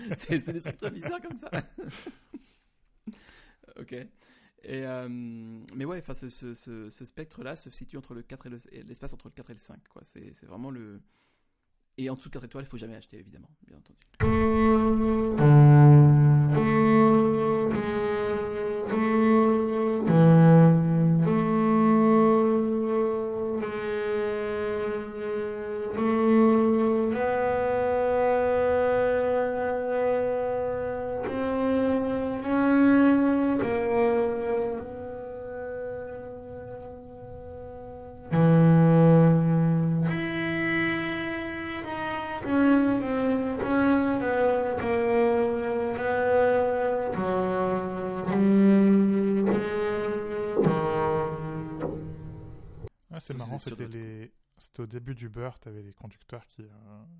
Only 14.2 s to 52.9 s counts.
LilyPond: \new Staff \with { instrumentName = "double bass" } { \time 4/4 \tempo 4 = 51 a4 d4 a4 gis4 | a4 e4 a2 | gis2 a4 b4~ | b2~ b8 c'4 cis'8~ |
cis'8 ais4 b2~ b8~ | b8 e4. e'4. dis'8 | cis'8 c'8 cis'8 b8 ais4 b4 | fis4 g4 gis4 dis4 | }